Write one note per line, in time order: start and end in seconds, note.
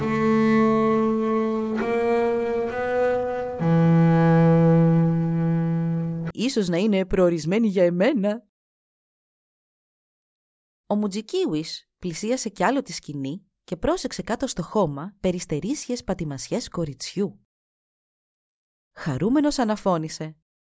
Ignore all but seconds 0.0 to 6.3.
0.00 1.79 A3
1.80 2.70 A#3
2.70 3.59 B3
3.59 6.28 E3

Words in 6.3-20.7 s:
ίσως να είναι προορισμένη για εμένα». Ο Μουτζικίουις πλησίασε κι άλλο τη σκηνή και πρόσεξε κάτω στο χώμα περιστερίσιες πατημασιές κοριτσιού. Χαρούμενος αναφώνησε.